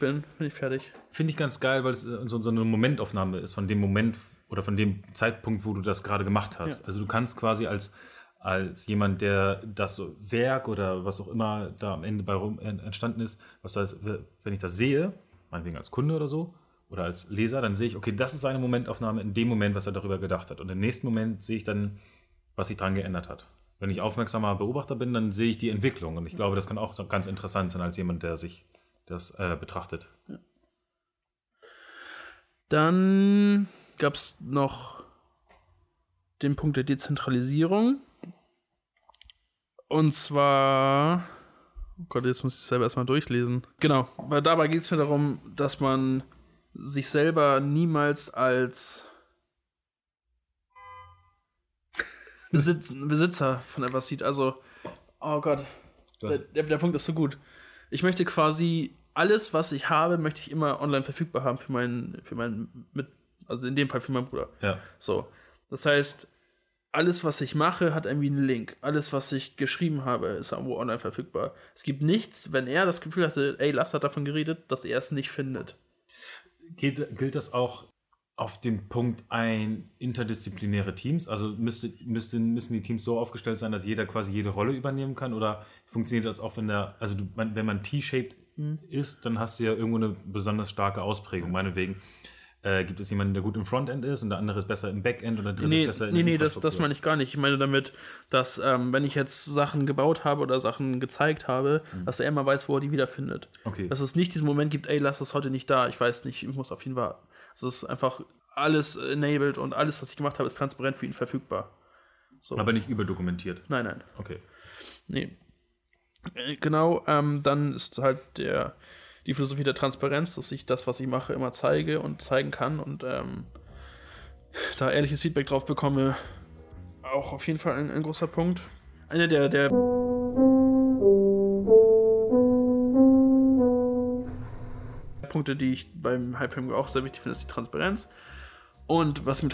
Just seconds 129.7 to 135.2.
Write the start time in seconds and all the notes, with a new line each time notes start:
129.70 B3
130.35 C4
131.00 G3
131.66 A3
132.30 B3
132.93 C4
133.57 B3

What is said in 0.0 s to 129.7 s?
bin, bin ich fertig. Finde ich ganz geil, weil es äh, so, so eine Momentaufnahme ist von dem Moment oder von dem Zeitpunkt, wo du das gerade gemacht hast. Ja. Also du kannst quasi als, als jemand, der das Werk oder was auch immer da am Ende bei rum en- entstanden ist, was das, wenn ich das sehe, meinetwegen als Kunde oder so, oder als Leser, dann sehe ich, okay, das ist seine Momentaufnahme in dem Moment, was er darüber gedacht hat. Und im nächsten Moment sehe ich dann, was sich daran geändert hat. Wenn ich aufmerksamer Beobachter bin, dann sehe ich die Entwicklung. Und ich glaube, das kann auch ganz interessant sein als jemand, der sich das äh, betrachtet. Dann gab es noch den Punkt der Dezentralisierung. Und zwar. Oh Gott, jetzt muss ich es selber erstmal durchlesen. Genau, weil dabei geht es mir darum, dass man sich selber niemals als Besitz, Besitzer von etwas sieht. Also, oh Gott, der, der, der Punkt ist so gut. Ich möchte quasi alles, was ich habe, möchte ich immer online verfügbar haben für meinen, für meinen mit, also in dem Fall für meinen Bruder. Ja. So. Das heißt, alles, was ich mache, hat irgendwie einen Link. Alles, was ich geschrieben habe, ist irgendwo online verfügbar. Es gibt nichts, wenn er das Gefühl hatte, ey, Lass hat davon geredet, dass er es nicht findet. Gilt, gilt das auch auf dem Punkt ein interdisziplinäre Teams? Also müsste, müsste, müssen die Teams so aufgestellt sein, dass jeder quasi jede Rolle übernehmen kann? Oder funktioniert das auch, wenn der, also du, wenn man T-shaped ist, dann hast du ja irgendwo eine besonders starke Ausprägung. Meinetwegen äh, gibt es jemanden, der gut im Frontend ist und der andere ist besser im Backend und der dritte Nee, ist besser in nee, nee das, das meine ich gar nicht. Ich meine damit, dass, ähm, wenn ich jetzt Sachen gebaut habe oder Sachen gezeigt habe, dass er immer weiß, wo er die wiederfindet. Okay. Dass es nicht diesen Moment gibt, ey, lass das heute nicht da, ich weiß nicht, ich muss auf ihn warten. Es ist einfach alles enabled und alles, was ich gemacht habe, ist transparent für ihn verfügbar. Aber nicht überdokumentiert. Nein, nein. Okay. Nee. Äh, Genau, ähm, dann ist halt der, die Philosophie der Transparenz, dass ich das, was ich mache, immer zeige und zeigen kann und ähm, da ehrliches Feedback drauf bekomme, auch auf jeden Fall ein, ein großer Punkt. Einer der, der